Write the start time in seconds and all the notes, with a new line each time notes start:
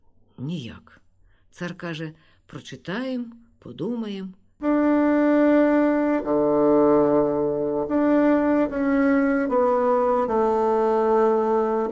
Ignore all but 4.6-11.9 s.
4.60 D4
6.24 D3
7.88 D4
8.69 C#4
9.48 B3
10.27 A3